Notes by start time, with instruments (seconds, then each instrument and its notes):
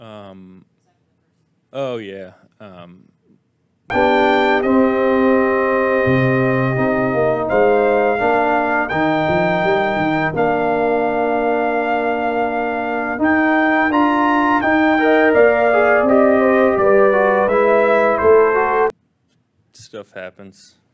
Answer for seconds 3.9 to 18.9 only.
3.90 tuba B3, trombone D4, horn G4, trumpet G5
4.62 tuba C4, trombone C4, trumpet D#5
6.06 tuba C3
6.75 tuba C4, trombone D#4
7.14 tuba A#3
7.48 tuba G#3, horn C5, trumpet F5
8.18 tuba A#3, trombone D4, horn A#4
8.89 tuba D#3, trombone D#4, trumpet G5
9.28 tuba F3
9.63 tuba G3
9.96 tuba D#3
10.33 tuba A#3, trombone D4, trumpet F5
13.18 tuba D#4, trombone D#4, trumpet G5
13.89 tuba D4, trombone F4, trumpet A#5
14.61 tuba D#4, trombone D#4, trumpet G5
14.98 trombone A#4, horn D#5
15.34 tuba A#3, horn D5, trumpet F5
15.72 trombone G#4
16.02 tuba C4, trumpet D#5
16.08 trombone G4
16.40 horn C5
16.77 tuba G3, horn B4, trumpet D5
17.12 trombone F#4
17.46 tuba G#3, trombone E4, trumpet E5
18.17 tuba A3, horn A4, trumpet C5
18.54 trombone F#4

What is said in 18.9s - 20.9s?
stuff happens.